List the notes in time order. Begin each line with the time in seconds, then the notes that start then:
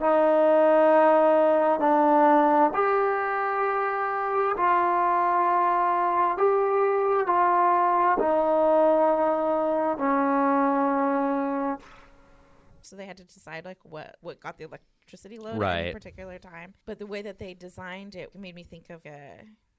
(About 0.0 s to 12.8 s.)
0.00 D#4
1.79 D4
2.74 G4
4.57 F4
6.37 G4
7.26 F4
8.19 D#4
9.98 C#4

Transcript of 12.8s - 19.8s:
So they had to decide like what what got the electricity load at a particular time. But the way that they designed it made me think of uh,